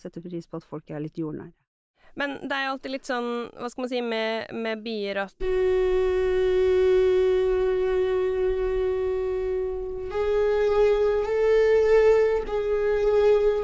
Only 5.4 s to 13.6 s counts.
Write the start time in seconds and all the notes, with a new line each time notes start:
5.40 F#4
10.11 G#4
11.25 A4
12.47 G#4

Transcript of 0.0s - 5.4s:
Jeg setter pris på at folk er litt jordnære. Men det er jo alltid litt sånn, hva skal man si, med, med byer at